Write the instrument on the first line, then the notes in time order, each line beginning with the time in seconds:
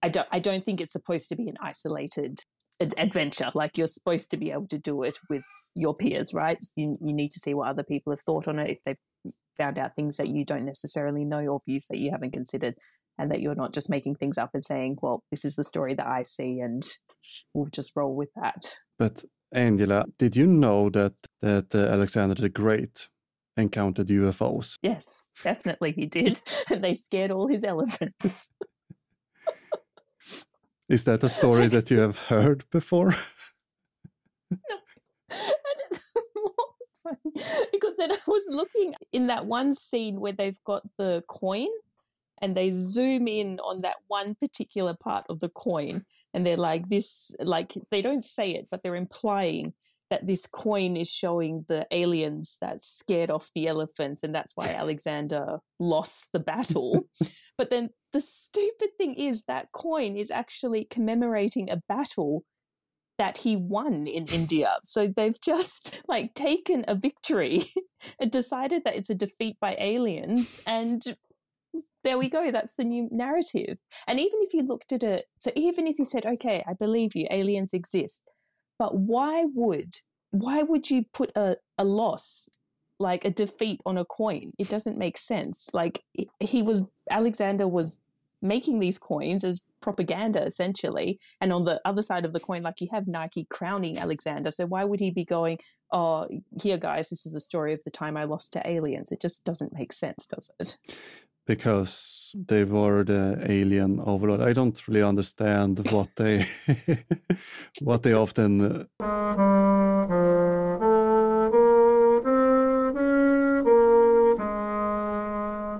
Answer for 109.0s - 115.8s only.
bassoon
109.00 G#3
109.35 G3
110.07 F3
110.79 A3
111.50 A#3
112.23 C4
112.93 C#4
113.64 A#3
114.37 G#3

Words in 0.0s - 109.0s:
I don't. I don't think it's supposed to be an isolated adventure. Like you're supposed to be able to do it with your peers, right? You, you need to see what other people have thought on it if they've found out things that you don't necessarily know or views that you haven't considered, and that you're not just making things up and saying, "Well, this is the story that I see," and we'll just roll with that. But Angela, did you know that that uh, Alexander the Great encountered UFOs? Yes, definitely he did. they scared all his elephants. Is that a story that you have heard before? no. because then I was looking in that one scene where they've got the coin and they zoom in on that one particular part of the coin and they're like this like they don't say it but they're implying that this coin is showing the aliens that scared off the elephants and that's why alexander lost the battle but then the stupid thing is that coin is actually commemorating a battle that he won in India. So they've just like taken a victory and decided that it's a defeat by aliens and there we go. That's the new narrative. And even if you looked at it, so even if you said, okay, I believe you, aliens exist, but why would why would you put a, a loss like a defeat on a coin? It doesn't make sense. Like he was Alexander was making these coins as propaganda essentially and on the other side of the coin like you have nike crowning alexander so why would he be going oh here guys this is the story of the time i lost to aliens it just doesn't make sense does it because they were the alien overlord. I don't really understand what they what they often uh,